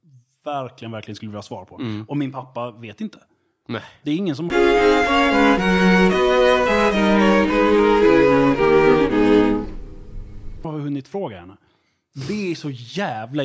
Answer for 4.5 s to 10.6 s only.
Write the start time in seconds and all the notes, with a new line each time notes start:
4.50 C#4 F4 G#4 F5
4.75 C4 D#4
5.05 A#3 C#4 C#5
5.31 G#3 B4
5.57 F#3 F#4 A#4 F#5
6.09 B3 B4 D#5
6.66 G#3 G#4 E5
6.90 G3 D#4 A#4 D#5
7.19 C#5
7.48 G#3 G#4 B4
7.77 A#4
8.00 E4 B4
8.06 C#3
8.27 C#4
8.54 D#3 A#3 G4 A#4
8.85 B3
8.98 C#4
9.09 G#2 B3 D#4 G#4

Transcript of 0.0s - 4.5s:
verkligen, verkligen skulle vilja ha svar på. Och min pappa vet inte. Nej. Det är ingen som